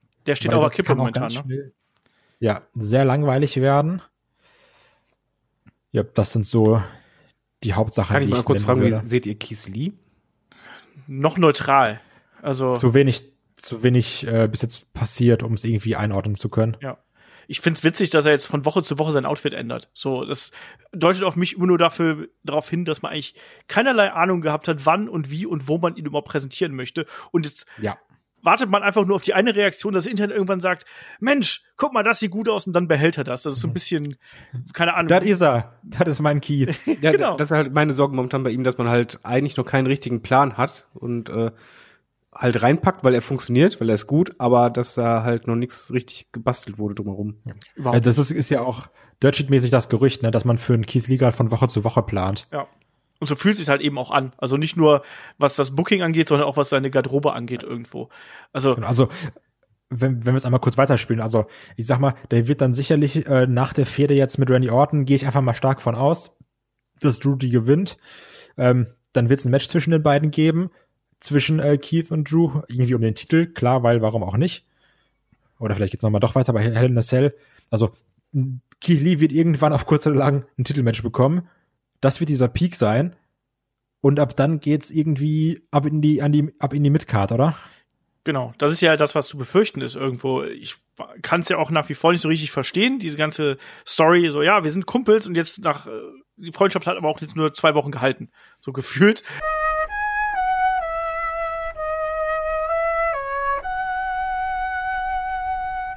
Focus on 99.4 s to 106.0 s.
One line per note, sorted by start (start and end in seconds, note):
99.40 99.87 D#5
99.88 100.34 G#5
100.34 100.80 F#5
100.80 101.74 E5
101.74 102.68 D#5
102.68 103.13 E5
103.13 103.60 C#5
103.61 105.96 F#5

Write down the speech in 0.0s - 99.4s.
Der steht auch auf Kippe momentan, ganz ne? schnell, Ja, sehr langweilig werden. Ja, das sind so die Hauptsachen, Kann ich mal kurz nennen fragen, wie würde. seht ihr Keith Lee? Noch neutral. Also, Zu wenig, zu wenig äh, bis jetzt passiert, um es irgendwie einordnen zu können. Ich find's witzig, dass er jetzt von Woche zu Woche sein Outfit ändert. So, das deutet auf mich immer nur dafür darauf hin, dass man eigentlich keinerlei Ahnung gehabt hat, wann und wie und wo man ihn überhaupt präsentieren möchte. Und jetzt Ja. wartet man einfach nur auf die eine Reaktion, dass das Internet irgendwann sagt, Mensch, guck mal, das sieht gut aus und dann behält er das. Das ist so ein bisschen, keine Ahnung. Das ist er. Das ist mein Keith. Ja, Genau. das ist halt meine Sorge momentan bei ihm, dass man halt eigentlich noch keinen richtigen Plan hat und äh, halt reinpackt, weil er funktioniert, weil er ist gut, aber dass da halt noch nichts richtig gebastelt wurde drumherum. Überhaupt Äh, das ist, ist ja auch Dirtsheet-mäßig das Gerücht, ne, dass man für einen Keith gerade von Woche zu Woche plant. Ja. Und so fühlt sich halt eben auch an. Also nicht nur, was das Booking angeht, sondern auch was seine Garderobe angeht irgendwo. Also, Also, wenn, wenn wir es einmal kurz weiterspielen, also ich sag mal, der wird dann sicherlich äh, nach der Fehde jetzt mit Randy Orton, gehe ich einfach mal stark von aus, dass Drew die gewinnt. Ähm, dann wird es ein Match zwischen den beiden geben, zwischen äh, Keith und Drew, irgendwie um den Titel, klar, weil warum auch nicht. Oder vielleicht geht's noch mal doch weiter bei Hell in Cell. Also Keith Lee wird irgendwann auf kurz oder lang ein Titelmatch bekommen. Das wird dieser Peak sein. Und ab dann geht's irgendwie ab in die, an die, ab in die Midcard, oder? Genau, das ist ja das, was zu befürchten ist irgendwo. Ich kann es ja auch nach wie vor nicht so richtig verstehen, diese ganze Story, so ja, wir sind Kumpels und jetzt nach, äh, die Freundschaft hat aber auch jetzt nur zwei Wochen gehalten, so gefühlt.